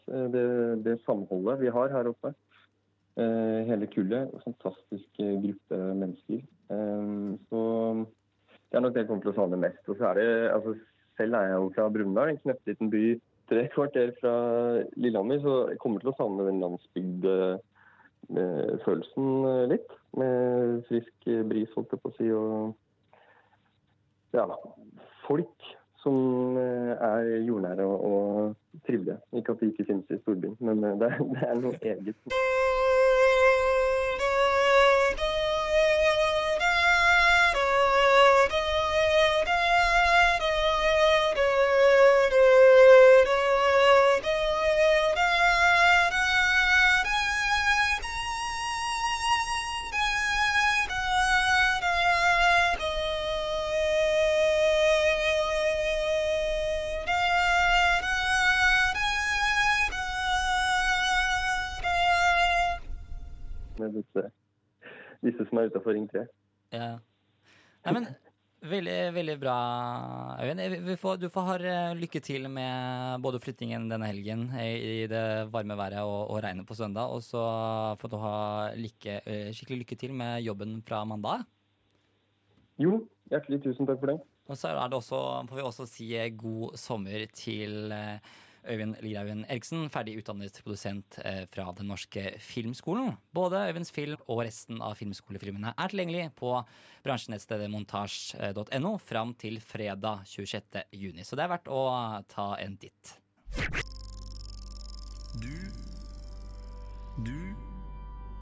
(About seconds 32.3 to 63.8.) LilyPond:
\new Staff \with { instrumentName = "violin" } { \time 4/4 \tempo 4 = 63 c''2 cis''4 dis''4~ | dis''8 f''4 cis''4 dis''4 f''8~ | f''8 dis''4 cis''4 c''4 cis''8~ | cis''8 dis''4 f''4 fis''4 gis''8~ |
gis''8 ais''2 gis''4 fis''8~ | fis''8 f''4 dis''2~ dis''8~ | dis''2 f''4 fis''4 | gis''4 fis''2 f''4 | }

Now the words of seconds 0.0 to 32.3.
Eh, Det, det samholdet vi har her oppe. Eh, hele kullet. Fantastisk eh, gruppe mennesker. Eh, så det er nok det jeg kommer til å savne mest. Og så er det, altså, selv er jeg jo fra Brumunddal, en knøttliten by tre kvarter fra Lillehammer, så jeg kommer til å savne den landsbygdfølelsen litt. Med frisk bris, holdt jeg på å si, og ja, folk som eh, er jordnære og, og trivelige. Ikke at de ikke finnes i storbyen, men eh, det er, det er noe eget